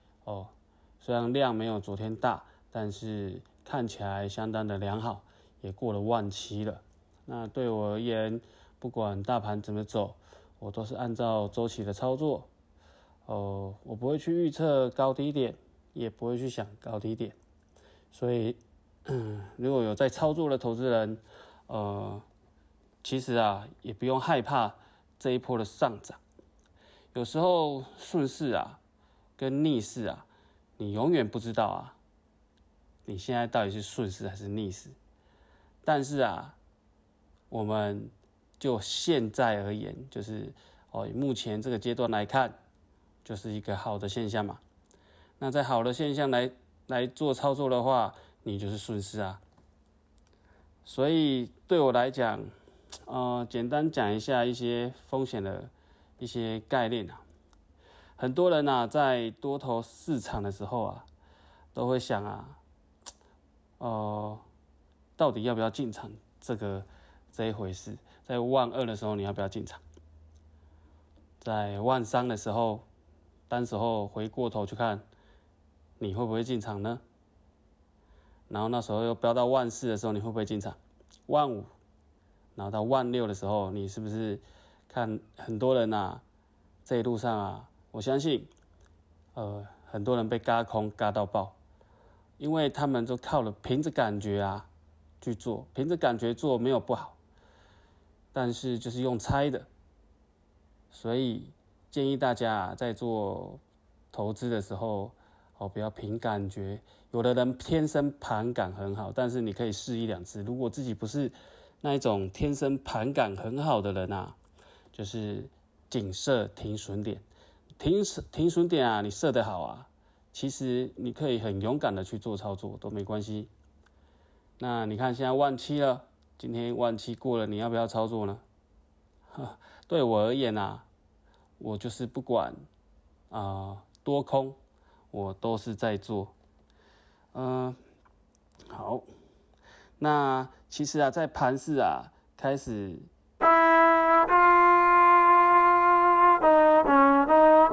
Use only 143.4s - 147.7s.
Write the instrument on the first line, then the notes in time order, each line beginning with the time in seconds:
trombone
143.41 E4
144.28 F4
146.41 D#4
146.86 C#4
147.27 D#4